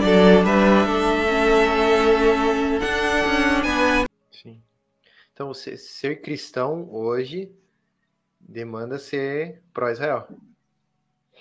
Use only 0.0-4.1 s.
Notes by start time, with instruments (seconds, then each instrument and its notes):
0.00 cello F#3, viola D4, violin A4 D5
0.44 cello G3, violin B4 E5
0.85 cello A3, violin A4
1.28 viola C#4
2.80 viola D4, cello D4, violin F#5
3.26 cello C#4
3.62 cello B3, violin B4 G#5